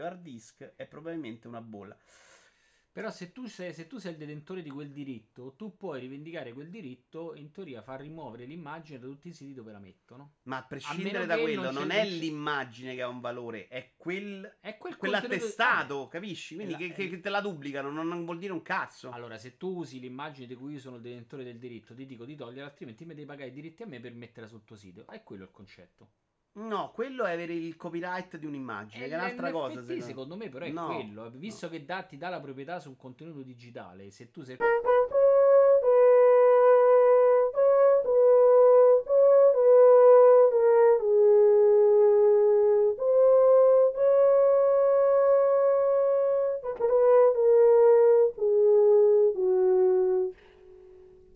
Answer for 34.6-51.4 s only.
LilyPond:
\new Staff \with { instrumentName = "horn" } { \time 4/4 \tempo 4 = 122 ais'8 b'8 cis''4. b'4.~ | b'2 cis''4 b'4~ | b'4 cis''4 b'2 | ais'4 gis'2.~ |
gis'4 c''2 cis''4~ | cis''1~ | cis''8 b'16 ais'16 b'4 ais'2 | gis'2 fis'2 | }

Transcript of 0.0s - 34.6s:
hard disk, è probabilmente una bolla. Però se tu, sei, se tu sei il detentore di quel diritto, tu puoi rivendicare quel diritto, in teoria far rimuovere l'immagine da tutti i siti dove la mettono. Ma a A prescindere meno da quello, non non, è l'immagine che ha un valore, è quel, È quel quell'attestato, capisci? Quindi la- che, che- che te la duplicano, non, non vuol dire un cazzo. Allora, se tu usi l'immagine di cui io sono il detentore del diritto, ti dico di togliere, altrimenti mi devi pagare i diritti a me per metterla sul tuo sito. È quello il concetto. No, quello è avere il copyright di un'immagine, E che è un'altra cosa. secondo- secondo me, però è No, quello. Visto che dà- ti dà la proprietà su un contenuto digitale, se tu sei il